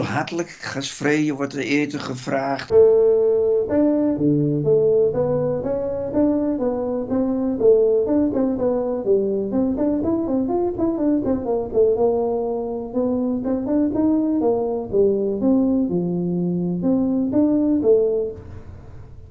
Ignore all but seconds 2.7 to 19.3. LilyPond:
\new Staff \with { instrumentName = "tuba" } { \time 4/4 \tempo 4 = 123 a2 d'4 d4 | a4 b4 cis'4 d'4 | b4 c'4 a4 d'8 c'8 | b4 g4 c'8 d'8 e'8 c'8 |
f'8 e'8 d'8 c'8 ais8 a8 ais4~ | ais4 b4 c'8 d'8 dis'4 | ais4 g4 c'4 f4~ | f4 c'4 d'4 a4 | }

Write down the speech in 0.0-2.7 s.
hartelijk, gastvrij. Je wordt er eten gevraagd